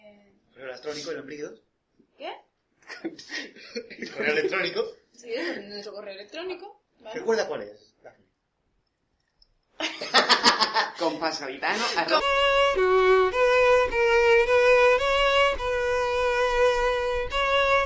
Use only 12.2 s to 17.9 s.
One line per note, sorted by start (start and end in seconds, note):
12.20 12.76 C#5
12.76 13.32 F#4
13.32 13.88 B4
13.91 14.46 A#4
14.46 14.98 B4
14.98 15.54 C#5
15.58 17.28 B4
17.31 17.86 C#5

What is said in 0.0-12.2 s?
correo electrónico y los líquidos. ¿Qué? El correo electrónico. Sí, es nuestro correo electrónico. ¿vale? ¿Recuerda cuál es, Dafne? Compasgaditano, arroba...